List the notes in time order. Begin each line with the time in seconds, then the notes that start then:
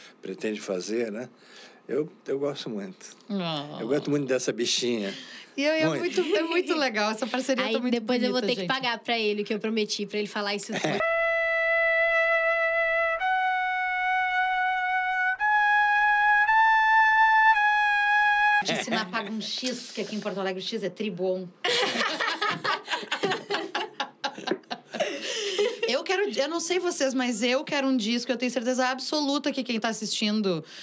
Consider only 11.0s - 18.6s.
11.00 E5
13.19 F#5
15.38 G#5
16.46 A5
17.54 G#5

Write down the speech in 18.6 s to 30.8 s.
te ensinar a pagar um X, que aqui em Porto Alegre o X é tribom. quero. Eu não sei vocês, mas eu quero um disco. Eu tenho certeza absoluta que quem tá assistindo